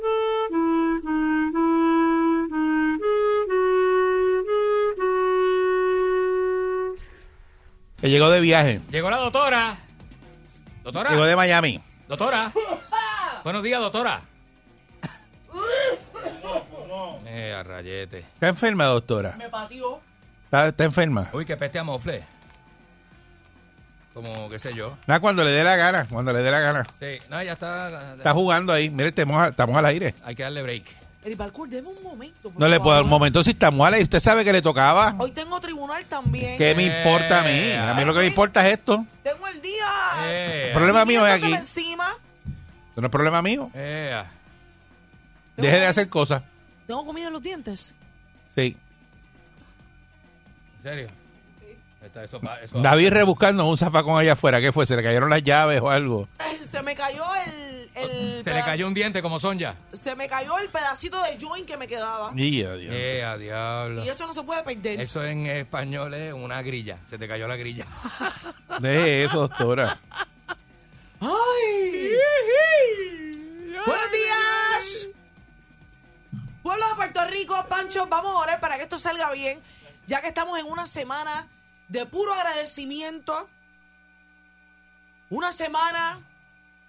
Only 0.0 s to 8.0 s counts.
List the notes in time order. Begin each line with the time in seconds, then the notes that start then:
0.00 A4
0.49 E4
1.02 D#4
1.51 E4
2.48 D#4
2.98 G#4
3.46 F#4
4.43 G#4
4.97 F#4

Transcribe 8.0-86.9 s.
Que llegó de viaje. Llegó la doctora. Doctora. Llegó de Miami. Doctora. Buenos días, doctora. Eh, a rayete. ¿Está enferma, doctora? Me pateó. ¿Está, está enferma? Uy, que peste a mofle. Como, qué sé yo. Nada, cuando le dé la gana. Cuando le dé la gana. Sí, no, ya está. Está jugando ahí. Mire, estamos, estamos al aire. Hay que darle break. Eric Balcour, deme un momento. No le puedo dar un momento si estamos al aire. Usted sabe que le tocaba. Hoy tengo tribunal también. ¿Qué me importa a mí? A mí lo que me importa es esto. Tengo el día. Eh, El problema mío es viniéndoseme aquí. encima. Eso no es problema mío. eh, Deje de hacer cosas. Tengo comida en los dientes. Sí. ¿En serio? Está- eso pa- eso- David rebuscando un zafacón allá afuera. ¿Qué fue? ¿Se le cayeron las llaves o algo? Se me cayó el. el Se le cayó un diente como Sonja. Se me cayó el pedacito de joint que me quedaba. Y adiós. Eh, a diablo. Y eso no se puede perder. Eso en español es una grilla. Se te cayó la grilla. Deje eso, doctora. ¡Ay! ¡Buenos días! Pueblo de Puerto Rico, Pancho, vamos a orar para que esto salga bien, ya que estamos en una semana de puro agradecimiento Una semana